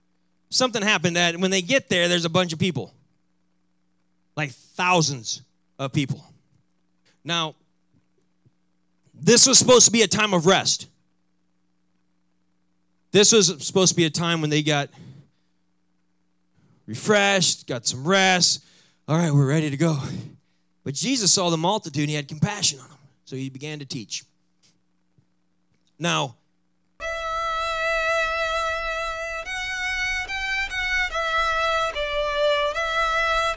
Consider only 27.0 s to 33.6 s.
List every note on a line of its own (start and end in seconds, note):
27.00 29.45 E5
29.45 30.27 F#5
30.28 30.69 G5
30.69 31.10 F#5
31.10 31.92 E5
31.94 32.73 D5
32.73 33.56 E5